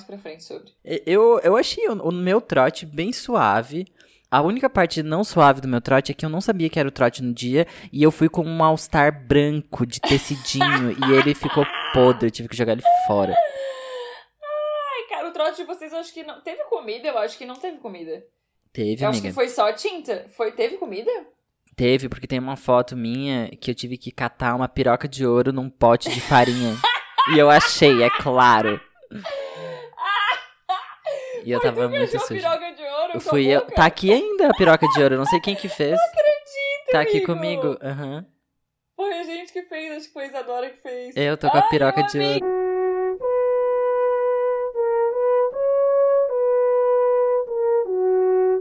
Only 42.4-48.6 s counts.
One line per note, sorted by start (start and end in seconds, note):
42.40 43.18 F#4
43.20 44.74 B4
44.74 45.11 A#4
45.11 45.50 B4
45.52 46.29 C#5
46.29 47.46 B4
47.46 47.85 A#4
47.85 48.60 F#4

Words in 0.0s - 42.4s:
pra frente sobre. Eu, eu achei o, o meu trote bem suave. A única parte não suave do meu trote é que eu não sabia que era o trote no dia e eu fui com um All-Star branco de tecidinho e ele ficou podre, eu tive que jogar ele fora. Ai, cara, o trote de vocês eu acho que não. Teve comida? Eu acho que não teve comida. Teve, eu acho amiga. que foi só tinta. Foi, teve comida? Teve, porque tem uma foto minha que eu tive que catar uma piroca de ouro num pote de farinha. e eu achei, é claro. E eu tava tu que muito sujo. ouro a Fui eu. Tá aqui ainda a piroca de ouro, eu não sei quem que fez. Não acredito, Tá aqui amigo. comigo. Aham. Foi a gente que fez, acho que foi a Isadora que fez. Eu tô com a Ai, piroca eu de amei ouro.